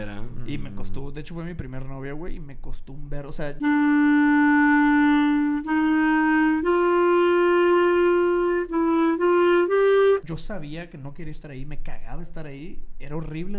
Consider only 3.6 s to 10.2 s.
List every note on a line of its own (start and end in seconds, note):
3.60 5.63 D4
5.63 6.62 D#4
6.62 8.65 F4
8.68 9.17 E4
9.17 9.67 F4
9.67 10.18 G4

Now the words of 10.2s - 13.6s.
yo sabía que no quería estar ahí, me cagaba estar ahí, era horrible